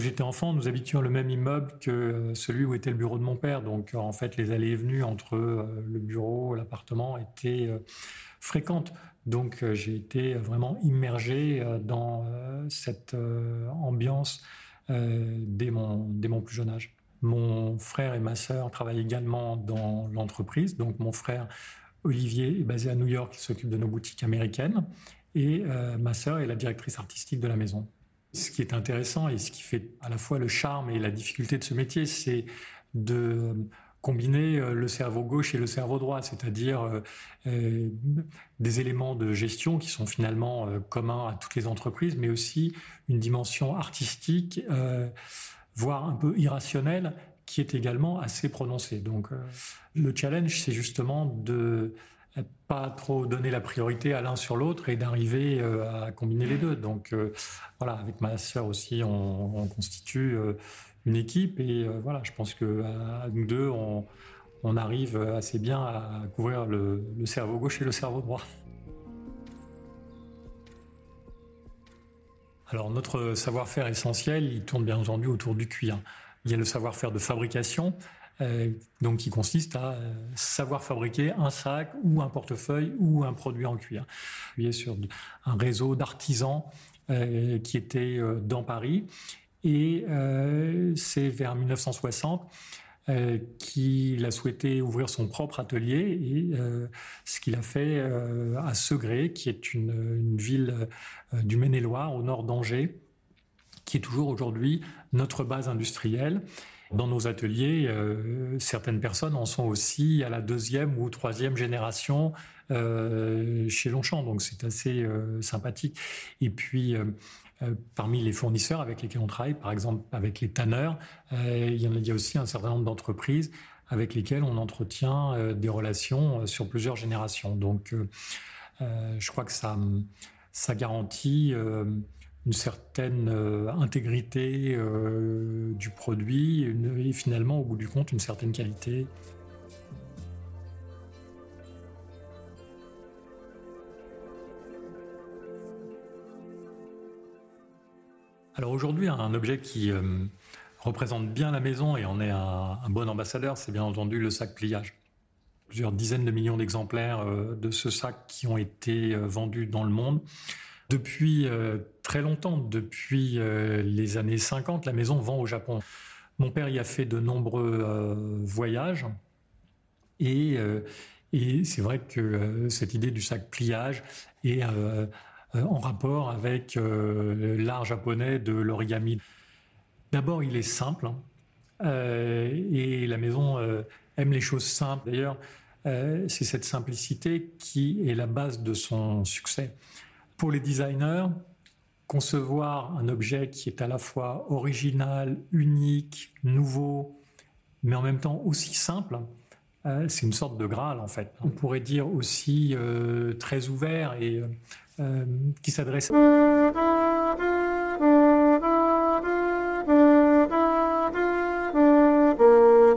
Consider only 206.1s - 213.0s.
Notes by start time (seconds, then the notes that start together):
206.10 D4
206.74 E4
207.38 F4
207.99 D4
208.60 E4
209.22 F4
209.86 D4
210.49 E4
211.13 F4
211.73 D4
212.38 A#3